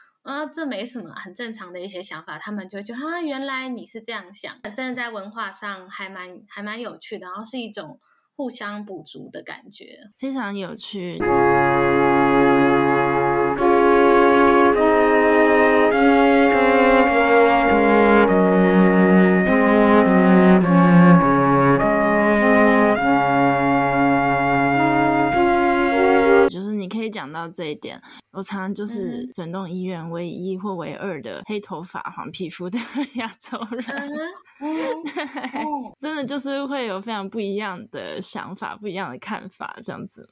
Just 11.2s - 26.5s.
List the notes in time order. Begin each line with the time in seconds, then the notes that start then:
11.20 C#3 C#4 F4 G#4
13.56 C#4 F4 G#4 C#5
14.73 C4 D#4 D#5
15.91 C#4 F5
16.53 C4
17.07 A#3 A#4
17.70 G#3
18.27 F#3 D#5
19.43 G#3 C4 G#4
20.05 F#3
20.61 F3 C#4 C#5
21.21 C#3
21.78 G#3 D#5
22.37 C4
22.95 C#3 C#4 F5
24.74 D#4
25.32 C#4 F4
25.91 F#4 A#4
26.23 G4